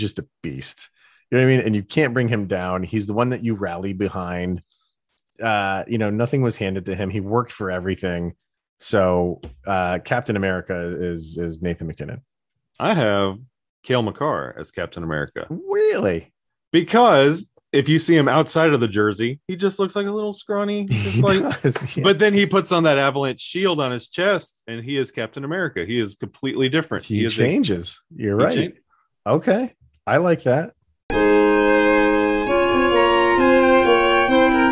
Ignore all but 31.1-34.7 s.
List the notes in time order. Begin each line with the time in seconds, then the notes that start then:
31.10 G#3 D#4 C5 G#5
32.46 C#4 F4 C#5
32.73 C4
32.91 A#3 A#5
33.36 C4 C5 G#5
33.61 G5
33.84 A#3 C#5
34.27 C4 E4 C5
34.52 A#4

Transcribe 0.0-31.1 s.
just a beast. You know what I mean? And you can't bring him down. He's the one that you rally behind. Uh, you know, nothing was handed to him. He worked for everything. So uh, Captain America is is Nathan MacKinnon. I have Cale Makar as Captain America Really? because if you see him outside of the jersey, he just looks like a little scrawny, just like. does, yeah. But then he puts on that avalanche shield on his chest, and he is Captain America. He is completely different. he, a- changes. You're he right. Okay. I like that.